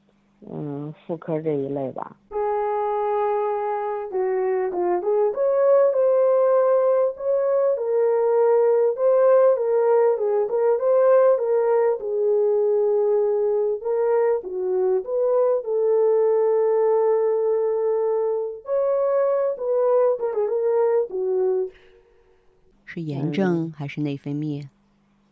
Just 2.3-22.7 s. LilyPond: \new Staff \with { instrumentName = "horn" } { \time 4/4 \tempo 4 = 99 gis'2. fis'4 | f'8 gis'8 cis''4 c''2 | cis''4 ais'2 c''4 | ais'4 gis'8 ais'8 c''4 ais'4 |
gis'2. ais'4 | fis'4 b'4 a'2~ | a'2. cis''4~ | cis''8 b'4 ais'16 gis'16 ais'4 fis'4 | }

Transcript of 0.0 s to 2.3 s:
嗯，妇科这一类吧。